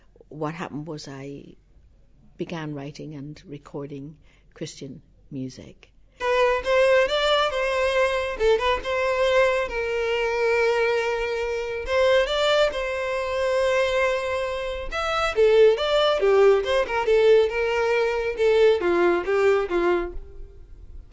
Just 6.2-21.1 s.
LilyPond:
\new Staff \with { instrumentName = "violin" } { \time 4/4 \tempo 4 = 138 b'4 c''4 d''4 c''4~ | c''4 a'8 b'8 c''2 | ais'1~ | ais'4 c''4 d''4 c''4~ |
c''1 | e''4 a'4 d''4 g'4 | c''8 ais'8 a'4 ais'2 | a'4 f'4 g'4 f'4 | }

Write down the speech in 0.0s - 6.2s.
what happened was I began writing and recording Christian music,